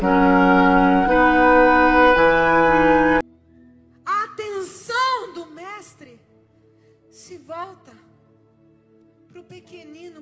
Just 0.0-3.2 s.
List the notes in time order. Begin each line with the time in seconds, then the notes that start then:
0.00 F#3 C#4 A#4 F#5
1.06 B3 D#4 B4
2.14 E3 E4 G#5
2.67 D#4